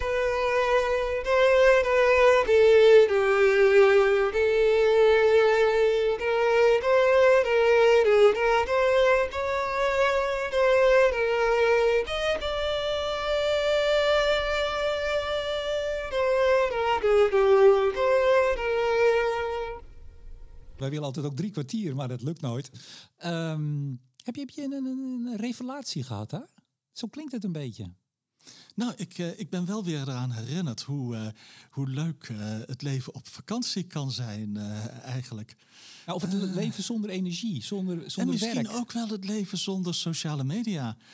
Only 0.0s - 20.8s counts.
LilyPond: \new Staff \with { instrumentName = "violin" } { \time 4/4 \tempo 4 = 97 b'2 c''4 b'4 | a'4 g'2 a'4~ | a'2 ais'4 c''4 | ais'4 gis'8 ais'8 c''4 cis''4~ |
cis''4 c''4 ais'4. dis''8 | d''1~ | d''2 c''4 ais'8 gis'8 | g'4 c''4 ais'2 | }